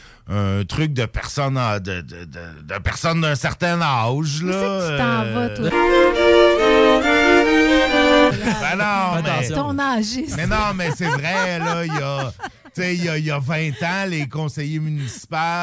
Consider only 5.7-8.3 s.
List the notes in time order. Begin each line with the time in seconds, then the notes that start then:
5.70 A#3 D4 F4 A#4
5.89 D#4 C5
6.14 F4 A#4 D5
6.55 C4 D#4 A4 D#5
7.01 D4 A#4 F5
7.23 F4
7.44 D#4 G5
7.67 C5
7.88 B3 D4 D5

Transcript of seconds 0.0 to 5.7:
un truc de personnes, en- de, de, de, de personnes d'un certain âge, là. c'est que tu t'en vas, toi,